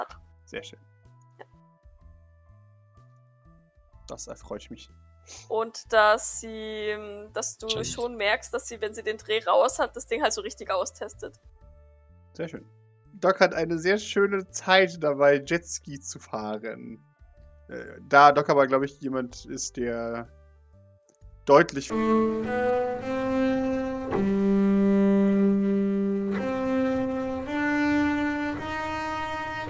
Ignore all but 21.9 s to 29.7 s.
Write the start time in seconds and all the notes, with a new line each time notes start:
21.90 A3
22.45 B3
23.01 C4
24.14 G3
26.37 C4
27.46 D4
28.57 D#4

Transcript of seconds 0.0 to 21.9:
hat. Sehr schön. Das erfreut mich. Und dass sie, dass du Stimmt. schon merkst, dass sie, wenn sie den Dreh raus hat, das Ding halt so richtig austestet. Sehr schön. Doc hat eine sehr schöne Zeit dabei, Jetski zu fahren. Äh, Da Doc aber, glaube ich, jemand ist, der deutlich